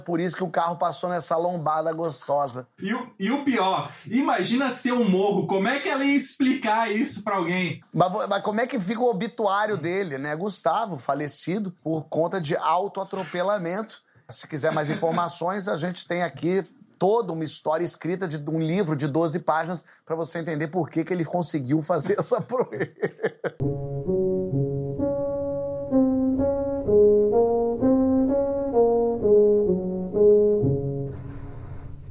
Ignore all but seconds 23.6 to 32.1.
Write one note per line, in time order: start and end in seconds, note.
23.60 24.06 C#3
24.06 24.51 F#3
24.51 24.98 C#3
24.98 25.91 C#4
25.91 26.38 C4
26.38 26.85 C#4
26.86 27.31 G#3
27.31 27.78 A#3
27.81 28.27 C4
28.28 28.73 C#4
28.73 29.20 A#3
29.22 29.66 G#3
29.66 30.13 F#3
30.14 30.61 G#3
30.62 31.09 C#3